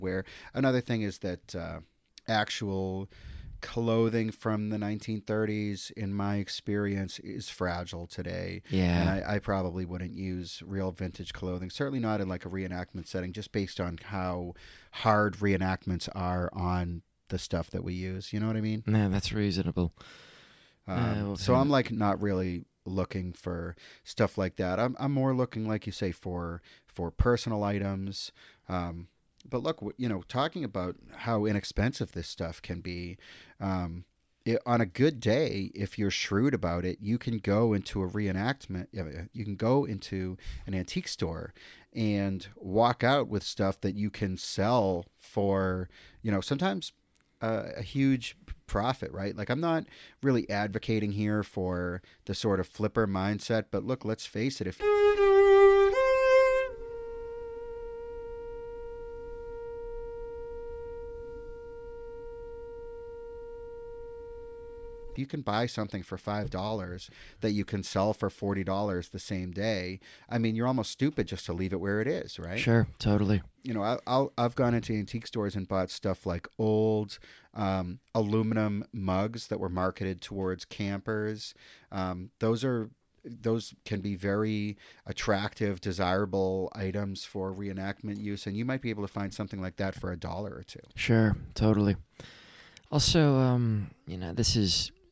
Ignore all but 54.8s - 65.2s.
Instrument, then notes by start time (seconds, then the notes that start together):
violin
54.80 G#4
55.17 G4
55.92 C5
56.68 A#4